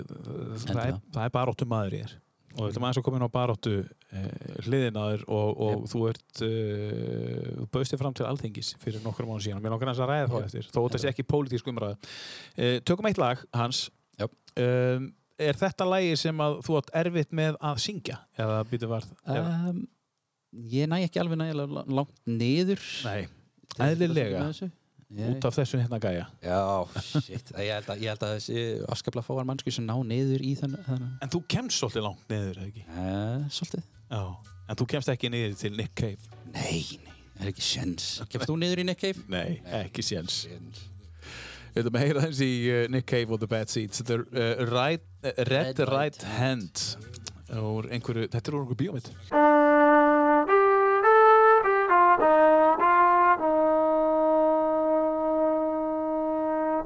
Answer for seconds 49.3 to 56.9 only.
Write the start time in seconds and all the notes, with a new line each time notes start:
49.32 D4
50.47 G4
51.03 A4
51.63 G4
51.89 F4
52.20 D#4
52.80 F4
53.38 D#4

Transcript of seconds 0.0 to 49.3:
Það er, það. er baróttu maður ég er. Og við ætlum aðeins að koma inn á baróttu eh, hliðinaður og, og þú ert uh, þú bauðst þér fram til alþingis fyrir nokkur mánu síðan, mér langar aðeins að ræða þá eftir þó þetta sé ekki pólitísk umræða. Uh, tökum eitt lag, Hans. Um, er þetta lagi sem að þú átt erfitt með að syngja eða býtu varð um, ég næ ekki alveg nægilega langt niður nei, til þess að eðlilega. með þessu. Ég- út af þessu hérna gæja Já, shit, ég held að, ég held að þessi afskaplega fáar mannsku sem ná niður í þann, þann En þú kemst svolítið langt niður, ekki? uh, Svolítið Já. En þú kemst ekki niður til Nick Cave? Nei, nei, það er ekki sjens Kemst þú niður í Nick Cave? Nei, ekki séns. Sjens. Við ætlum að heyra þessi í uh, Nick Cave og The Bad Seeds. Þetta er uh, right, uh, Red, Red Right, Right Hand. Úr einhverju, þetta er úr einhverju bíómynd.